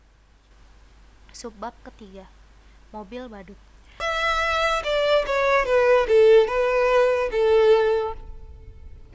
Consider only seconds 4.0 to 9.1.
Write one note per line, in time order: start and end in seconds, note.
4.00 4.82 E5
4.84 5.25 D5
5.26 5.65 C#5
5.65 6.06 B4
6.07 6.47 A4
6.47 7.29 B4
7.31 8.13 A4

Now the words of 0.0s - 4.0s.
Subbab ketiga, mobil badut.